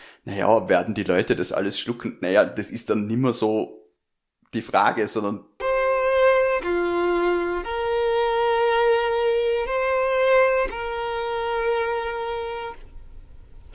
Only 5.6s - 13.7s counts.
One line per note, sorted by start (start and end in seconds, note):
5.60 6.62 C5
6.62 7.63 F4
7.63 9.66 A#4
9.66 10.68 C5
10.71 12.74 A#4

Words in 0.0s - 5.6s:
naja, werden die Leute das alles schlucken? Naja, das ist dann nimmer so die Frage, sondern